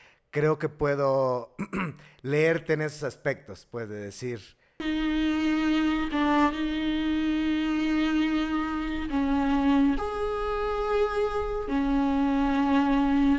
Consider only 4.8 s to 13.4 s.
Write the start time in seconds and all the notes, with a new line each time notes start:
4.80 D#4
6.11 D4
6.51 D#4
9.09 C#4
9.97 G#4
11.68 C#4